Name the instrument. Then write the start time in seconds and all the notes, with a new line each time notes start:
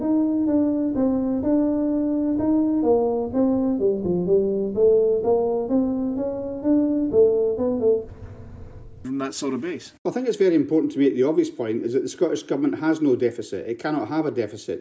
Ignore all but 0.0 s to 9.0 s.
tuba
0.00 D#4
0.46 D4
0.95 C4
1.42 D4
2.38 D#4
2.83 A#3
3.33 C4
3.79 G3
4.04 F3
4.26 G3
4.75 A3
5.23 A#3
5.69 C4
6.16 C#4
6.63 D4
7.11 A3
7.57 B3
7.80 A3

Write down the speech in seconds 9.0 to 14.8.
from that sort of base? I think it's very important to make the obvious point is that the Scottish Government has no deficit. It cannot have a deficit.